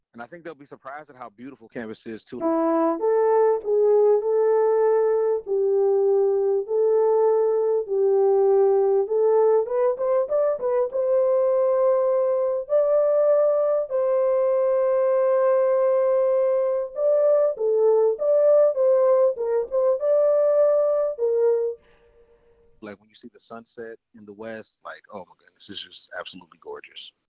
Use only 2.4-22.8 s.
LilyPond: \new Staff \with { instrumentName = "horn" } { \time 4/4 \tempo 4 = 99 e'4 a'4 gis'4 a'4~ | a'4 g'2 a'4~ | a'4 g'2 a'4 | b'8 c''8 d''8 b'8 c''2~ |
c''4 d''2 c''4~ | c''1 | d''4 a'4 d''4 c''4 | ais'8 c''8 d''2 ais'4 | }